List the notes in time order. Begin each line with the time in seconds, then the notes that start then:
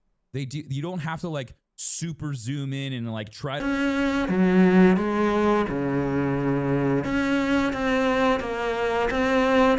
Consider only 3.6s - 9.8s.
3.60 C#4
4.28 F#3
4.96 G#3
5.69 C#3
7.04 C#4
7.72 C4
8.40 A#3
9.10 C4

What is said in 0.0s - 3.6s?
they do you don't have to like super zoom in and like try